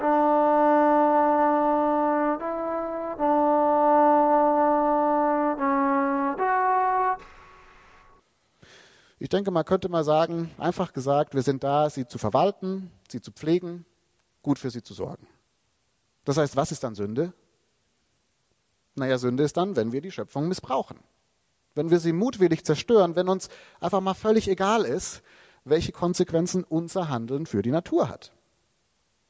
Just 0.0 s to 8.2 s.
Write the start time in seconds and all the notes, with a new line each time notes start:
0.00 D4
2.39 E4
3.18 D4
5.57 C#4
6.38 F#4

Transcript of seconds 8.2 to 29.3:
Ich denke, man könnte mal sagen, einfach gesagt, wir sind da, sie zu verwalten, sie zu pflegen, gut für sie zu sorgen. Das heißt, was ist dann Sünde? Naja, Sünde ist dann, wenn wir die Schöpfung missbrauchen. Wenn wir sie mutwillig zerstören, wenn uns einfach mal völlig egal ist, welche Konsequenzen unser Handeln für die Natur hat.